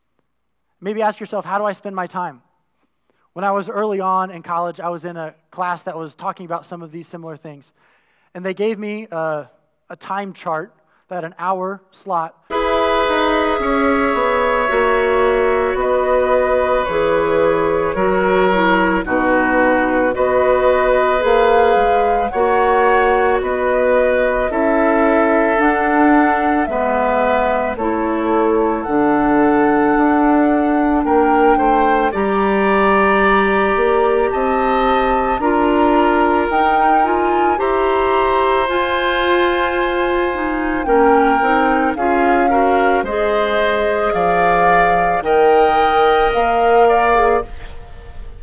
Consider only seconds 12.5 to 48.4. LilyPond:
<<
  \new Staff \with { instrumentName = "flute" } { \time 4/4 \tempo 4 = 55 e''2. dis''4 | cis''2 b'4 dis''4 | f''4 fis''4 dis''4 e''4 | fis''4 e''4 cis''4 fis''4~ |
fis''4 g''4 ais''2 | a''4 ais''4 g''8 gis''8 ais''4 | gis''2 g''4 f''4 | dis''4 f''4 g''4 f''4 | }
  \new Staff \with { instrumentName = "oboe" } { \time 4/4 b'4 cis''2 b'4~ | b'4 ais'4 fis'4 b'4~ | b'4 cis''4 b'4 a'4~ | a'4 b'4 a'2~ |
a'4 ais'8 c''8 d''2 | dis''4 ais'2 c''4~ | c''2 ais'4 gis'8 ais'8 | c''4 d''4 dis''4. d''8 | }
  \new Staff \with { instrumentName = "clarinet" } { \time 4/4 gis'2 fis'2 | gis'4 fis'8 e'8 dis'4 fis'4 | gis'4 fis'2 e'4 | d'4 b4 e'4 d'4~ |
d'2 g'2~ | g'4 f'4 dis'8 f'8 g'4 | f'4. dis'8 cis'8 dis'8 f'8 fis'8 | gis'2 ais'4.~ ais'16 gis'16 | }
  \new Staff \with { instrumentName = "bassoon" } { \time 4/4 e'8 dis'8 cis'8 b8 ais4 b4 | e4 fis4 b,4 b4 | ais8 gis8 ais4 b4 cis'4 | d'4 gis4 a4 d4 |
d'4 ais8 a8 g4. ais8 | c'4 d'4 dis'4 e'4 | f'2 ais8 c'8 cis'4 | gis4 f4 dis4 ais4 | }
>>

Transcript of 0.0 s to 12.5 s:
Maybe ask yourself, how do I spend my time? When I was early on in college, I was in a class that was talking about some of these similar things. And they gave me a, a time chart that an hour slot